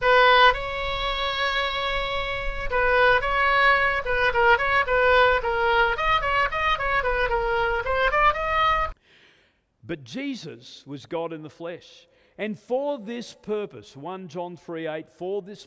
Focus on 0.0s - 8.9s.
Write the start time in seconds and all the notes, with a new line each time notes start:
0.01 B4
0.53 C#5
2.70 B4
3.21 C#5
4.05 B4
4.33 A#4
4.57 C#5
4.86 B4
5.42 A#4
5.96 D#5
6.21 C#5
6.51 D#5
6.78 C#5
7.03 B4
7.29 A#4
7.85 C5
8.11 D5
8.33 D#5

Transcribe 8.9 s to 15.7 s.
But Jesus was God in the flesh. And for this purpose, 1 John 3 8, for this